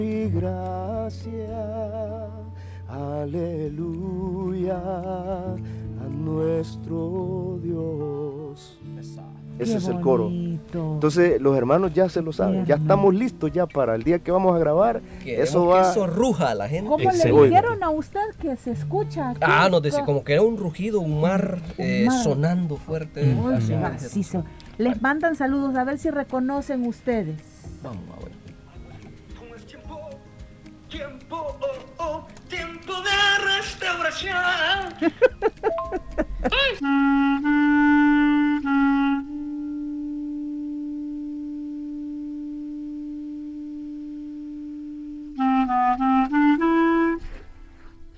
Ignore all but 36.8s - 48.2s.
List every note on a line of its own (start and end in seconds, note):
36.80 37.40 C#4
37.41 38.61 D4
38.62 39.21 C#4
39.21 45.36 D4
45.36 45.66 C4
45.66 45.96 B3
45.97 46.27 C4
46.29 46.57 D4
46.57 47.17 E4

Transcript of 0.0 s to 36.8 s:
y gracia. Aleluya nuestro Dios. Ese Qué es el coro. bonito. Entonces los hermanos ya se lo saben, Qué ya estamos listos ya para el día que vamos a grabar. Queremos Eso que eso ruja a la gente. ¿Cómo le dijeron a usted que se escucha? aquí? Ah, nos decía como que era un rugido, un mar, eh, mar. sonando fuerte. Uy, Así, así se- Les mandan saludos a ver si reconocen ustedes. Vamos a ver. Tiempo, tiempo, oh, oh, tiempo de restauración. Ay,